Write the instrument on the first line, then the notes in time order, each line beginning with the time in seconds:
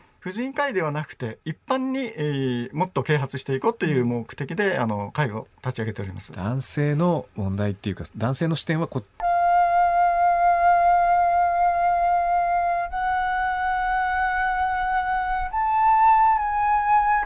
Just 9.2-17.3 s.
flute
9.20 F5
12.89 F#5
15.50 A5
16.38 G#5